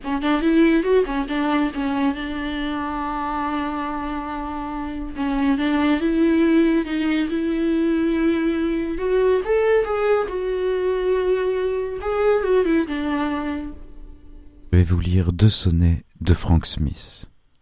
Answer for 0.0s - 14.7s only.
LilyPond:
\new Staff \with { instrumentName = "viola" } { \time 4/4 \tempo 4 = 140 cis'8 d'8 e'4 fis'8 cis'8 d'4 | cis'4 d'2.~ | d'1 | cis'4 d'4 e'2 |
dis'4 e'2.~ | e'4 fis'4 a'4 gis'4 | fis'1 | gis'4 fis'8 e'8 d'2 | }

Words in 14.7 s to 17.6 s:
vais vous lire deux sonnets de Frank Smith.